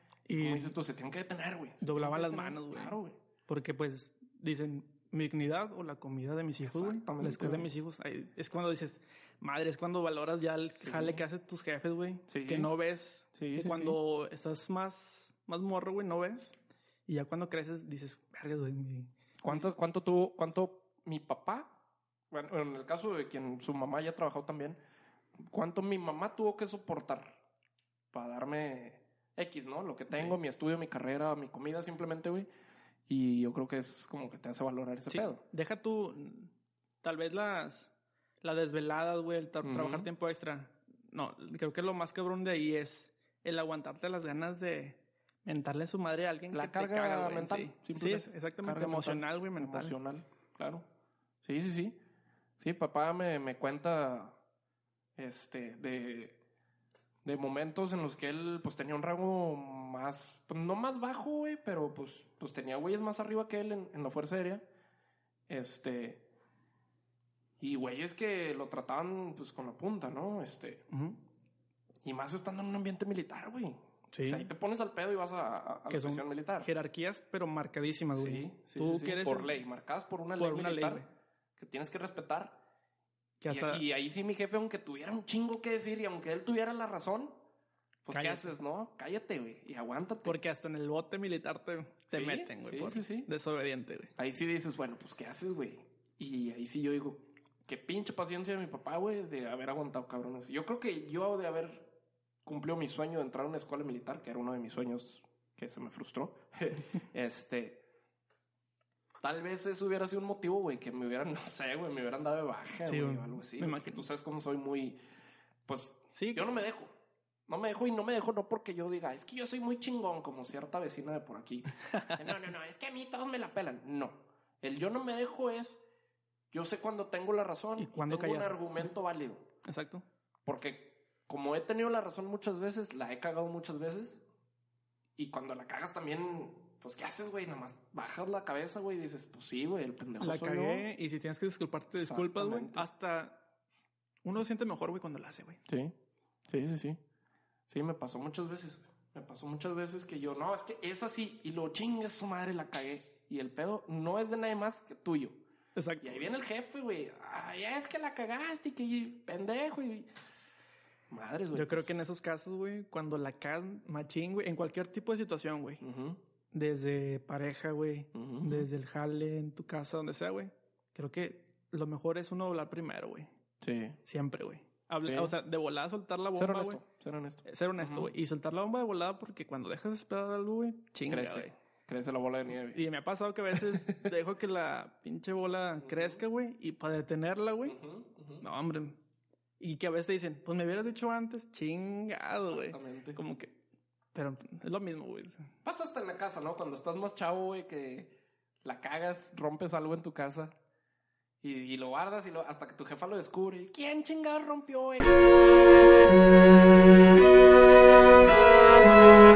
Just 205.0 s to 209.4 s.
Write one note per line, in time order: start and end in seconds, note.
205.00 206.08 A#3
205.00 206.08 F4
205.00 207.16 A#4
205.00 207.21 C#5
206.08 207.17 F#3
206.08 208.26 F#4
207.16 208.28 B3
207.16 209.34 B4
207.16 208.27 D#5
208.27 208.82 A#3
208.27 209.36 G#4
208.27 209.36 E5
208.82 209.36 G#3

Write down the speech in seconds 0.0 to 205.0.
Y Y como dices tú, se tienen que detener, güey. Doblaban las detener. manos, güey. Claro, güey. porque pues dicen mi dignidad o la comida de mis hijos, güey. La escuela de mis hijos. Es cuando dices, madre, es cuando valoras ya el Sí. jale que hacen tus jefes, güey. Sí. Que no ves. Sí, que cuando estás más, más morro, güey, no ves. Y ya cuando creces dices, verga, güey, mi... ¿Cuánto, cuánto tuvo, cuánto mi papá, bueno, en el caso de quien su mamá ya trabajó también, cuánto mi mamá tuvo que soportar para darme X, ¿no? Lo que tengo, mi estudio, mi carrera, mi comida, simplemente, güey. Y yo creo que es como que te hace valorar ese Sí, pedo. deja tú, tal vez las, las desveladas, güey, el tra- trabajar tiempo extra. No, creo que lo más cabrón de ahí es el aguantarte las ganas de mentarle a su madre a alguien La que carga te caga, güey. mental, Sí, sí exactamente. Carga emocional, güey, mental. Emocional, claro. Sí, sí, sí. Sí, papá me, me cuenta este de, de momentos en los que él pues tenía un rango más, pues no más bajo, güey, pero pues, pues tenía güeyes más arriba que él en, en la Fuerza Aérea. Este. Y güeyes que lo trataban pues con la punta, ¿no? Este. Y más estando en un ambiente militar, güey. Sí. O sea, ahí te pones al pedo y vas a, a, a Que la son militar. Jerarquías, pero marcadísimas, güey. Sí, sí, Tú sí, sí. quieres por el- ley, marcadas por una por ley una ley, militar que tienes que respetar. Que Y- hasta, Y, ahí sí mi jefe, aunque tuviera un chingo que decir y aunque él tuviera la razón, Pues, ¿qué haces, no? Cállate, güey, y aguántate. Porque hasta en el bote militar te, te Sí, meten, güey. sí, por sí, sí. Desobediente, güey. Ahí sí dices, bueno, pues, ¿qué haces, güey? Y ahí sí yo digo, qué pinche paciencia de mi papá, güey, de haber aguantado cabrones. Yo creo que yo de haber cumplido mi sueño de entrar a una escuela militar, que era uno de mis sueños que se me frustró, este... Tal vez eso hubiera sido un motivo, güey, que me hubieran, no sé, güey, me hubieran dado de baja, Sí, güey, o algo así. Me imagino. Tú sabes cómo soy muy, pues, Sí, yo no me dejo. No me dejo y no me dejo no porque yo diga, es que yo soy muy chingón como cierta vecina de por aquí. No, no, no, es que a mí todos me la pelan. No. El yo no me dejo es, yo sé cuando tengo la razón ¿Y cuándo tengo un callar? argumento válido. exacto. Porque como he tenido la razón muchas veces, la he cagado muchas veces. Y cuando la cagas también, pues, ¿qué haces, güey? Nomás bajas la cabeza, güey, y dices, pues sí, güey, el pendejo La soy cagué y si tienes que disculparte, te disculpas, güey. Hasta uno se siente mejor, güey, cuando lo hace, güey. Sí, sí, sí, sí. Sí, me pasó muchas veces. Me pasó muchas veces que yo, no, es que es así. Y lo chingue su madre, la cagué. Y el pedo no es de nadie más que tuyo. Exacto. Y ahí viene el jefe, güey. Ay, es que la cagaste y que pendejo. Y... Madres, güey. Yo creo pues. que en esos casos, güey, cuando la cagan machín, güey, en cualquier tipo de situación, güey. Ujú, Desde pareja, güey. Desde el jale, en tu casa, donde sea, güey. Creo que lo mejor es uno hablar primero, güey. Sí. Siempre, güey. Sí. O sea, de volada soltar la Ser bomba, güey. honesto, ser honesto. Ser honesto, güey. Y soltar la bomba de volada porque cuando dejas de esperar algo, güey, chinga, Crece. güey. Crece la bola de nieve. Y me ha pasado que a veces dejo que la pinche bola crezca, güey, y para detenerla, güey, no, hombre. Y que a veces dicen, pues me hubieras dicho antes, chingado, güey. Exactamente. Como que, pero es lo mismo, güey. Pasa hasta en la casa, ¿no? Cuando estás más chavo, güey, que la cagas, rompes algo en tu casa y, y lo guardas y lo, hasta que tu jefa lo descubre. ¿Quién chingado rompió, güey?